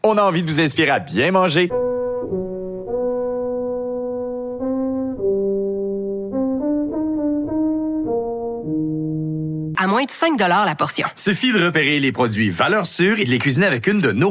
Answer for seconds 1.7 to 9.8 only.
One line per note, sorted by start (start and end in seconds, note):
1.70 2.26 B3
2.30 2.86 F#3
2.86 4.59 B3
4.59 5.17 C4
5.17 6.31 G3
6.31 6.59 C4
6.59 6.88 D4
6.91 7.16 D#4
7.16 7.45 D4
7.46 8.04 D#4
8.05 8.63 A#3
8.63 9.75 D#3